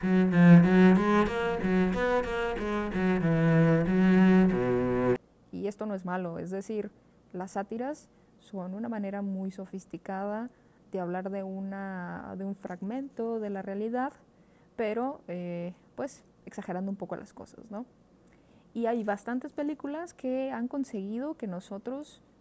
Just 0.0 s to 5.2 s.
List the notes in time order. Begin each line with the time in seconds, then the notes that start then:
0.02 F#3
0.32 F3
0.64 F#3
0.96 G#3
1.26 A#3
1.62 F#3
1.93 B3
2.23 A#3
2.58 G#3
2.94 F#3
3.21 E3
3.86 F#3
4.52 B2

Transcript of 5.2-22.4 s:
Y esto no es malo, es decir, las sátiras son una manera muy sofisticada de hablar de, una, de un fragmento de la realidad, pero eh, pues exagerando un poco las cosas, ¿no? Y hay bastantes películas que han conseguido que nosotros